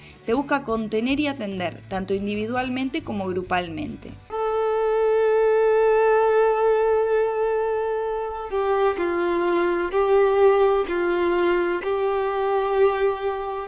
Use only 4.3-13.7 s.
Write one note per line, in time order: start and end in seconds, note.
4.30 8.49 A4
8.49 8.96 G4
8.97 9.91 F4
9.91 10.85 G4
10.88 11.82 F4
11.83 13.67 G4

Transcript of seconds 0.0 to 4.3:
Se busca contener y atender, tanto individualmente como grupalmente